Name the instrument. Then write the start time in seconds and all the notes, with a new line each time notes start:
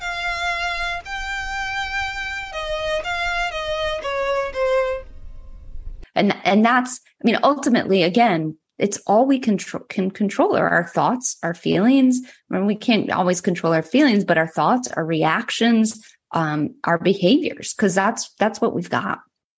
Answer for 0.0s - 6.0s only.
violin
0.00 F5
1.05 G5
2.52 D#5
3.04 F5
3.51 D#5
4.02 C#5
4.53 C5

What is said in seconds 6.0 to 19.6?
And, and that's, I mean, ultimately, again, it's all we control can control are our thoughts, our feelings. I mean, we can't always control our feelings, but our thoughts, our reactions, um, our behaviors, because that's that's what we've got.